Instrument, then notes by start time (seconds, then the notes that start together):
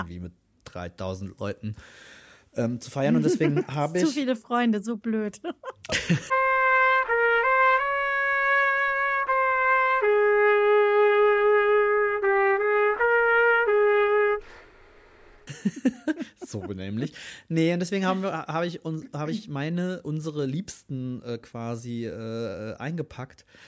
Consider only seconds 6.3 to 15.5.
trumpet
6.30 C5
7.08 A#4
7.43 C5
7.78 C#5
9.27 C5
10.02 G#4
12.22 G4
12.59 G#4
12.99 A#4
13.66 G#4